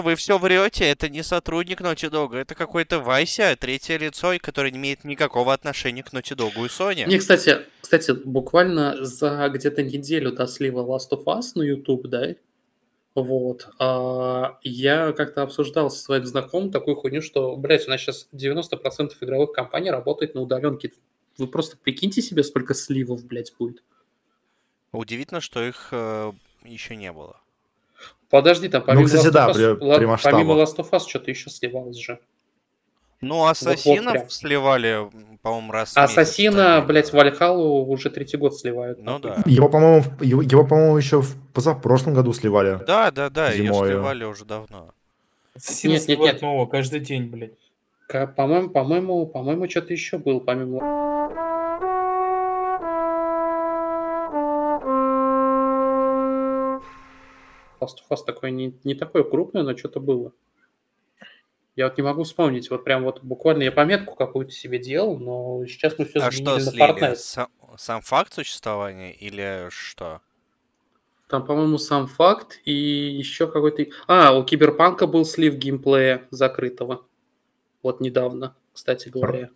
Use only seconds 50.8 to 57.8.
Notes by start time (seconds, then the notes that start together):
50.80 D4
51.30 E4
51.80 F#4
52.80 E4
54.30 D4
54.81 C4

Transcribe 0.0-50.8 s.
вы все врете. Это не сотрудник Naughty Dog, это какой-то Вася, третье лицо, и который не имеет никакого отношения к Naughty Dog и Соне. Не, кстати, кстати, буквально за где-то неделю до слива Last of Us на YouTube, да, вот, а, я как-то обсуждал со своим знакомым такую хуйню, что, блядь, у нас сейчас 90% игровых компаний работает на удаленке. Вы просто прикиньте себе, сколько сливов, блядь, будет. Удивительно, что их еще не было. Подожди, там помимо, кстати, Last, да, of Us, при- ла- при масштабах. помимо Last of Us что-то еще сливалось же. Ну, ассасинов прям. сливали, м, по-моему, раз месяц Ассасина, стабильно. блядь, Вальхалу уже третий год сливают. Ну да. Его, по-моему, его, его, по-моему, еще в позапрошлом году сливали. Да, да, да, ее Зимою. сливали уже давно. Сильно Нет, нет, нет. нового каждый день, блядь. По-моему, по-моему, по-моему, что-то еще было, помимо